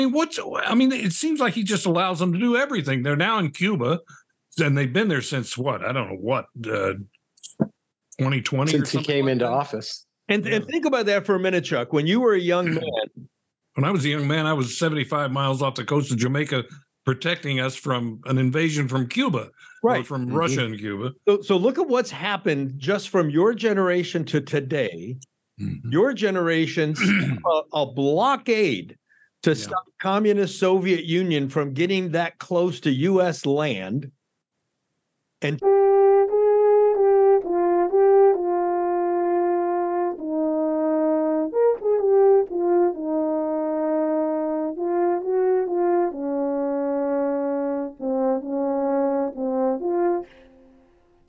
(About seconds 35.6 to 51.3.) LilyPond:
\new Staff \with { instrumentName = "horn" } { \time 4/4 \tempo 4 = 131 g'4. gis'4. g'4 | f'4 g'4 f'2~ | f'2 dis'2~ | dis'4 ais'8 gis'8 g'4 f'4 |
dis'1 | f'4 fis'4 f'4 cis'4~ | cis'2. c'4 | cis'2 c'4 f'4 | }